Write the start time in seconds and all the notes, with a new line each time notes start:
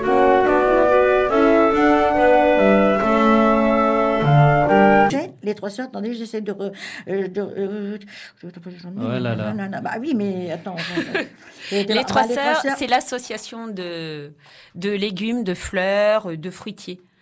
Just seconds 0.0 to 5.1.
0.00 A#3 C#4 F#4 F#5
0.44 B3 D4 D5
0.67 E4
0.88 F#4 B4
1.29 C#4 E4 A4 E5
1.72 D4 F#5
2.14 B3 B4
2.57 G3 E5
2.98 A3 C#4 A4
4.21 D3 D4 F5
4.66 G3 A#4 G5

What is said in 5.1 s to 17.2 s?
c'est? Les trois sœurs, attendez, j'essaie de... re- euh, de euh, je- Oh là là. non, non, non, Bah oui, mais attends. attends. Les Bah, trois sœurs, c'est l'association de, de légumes, de fleurs, de fruitiers.